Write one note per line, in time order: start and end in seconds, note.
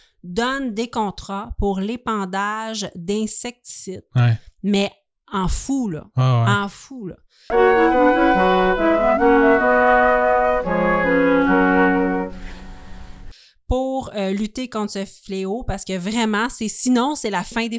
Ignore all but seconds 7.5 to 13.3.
7.50 7.90 A#3
7.50 7.74 F#4
7.50 7.90 C#5
7.50 8.75 F#5
7.74 7.95 E4
7.90 8.11 B3
7.90 8.12 D4
7.90 9.15 B4
8.12 8.34 C#4
8.12 8.33 E4
8.34 8.75 F#3
8.34 8.76 F#4
8.76 9.18 G#3
8.76 8.97 E4
8.76 9.18 E5
8.98 9.16 B3
9.16 9.59 A#3
9.16 9.58 C#4
9.16 10.64 F#4
9.16 9.39 F#5
9.41 9.58 E5
9.58 10.62 B3
9.58 10.64 B3
9.58 10.63 D#5
10.63 11.47 F3
10.63 11.04 G#3
10.63 11.45 G#4
10.63 11.04 C#5
11.04 12.29 C#4
11.04 11.45 B4
11.45 12.30 F#3
11.45 12.28 F#4
11.45 12.32 A#4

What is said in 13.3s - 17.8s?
pour euh, lutter contre ce fléau parce que vraiment, c'est sinon, c'est la fin des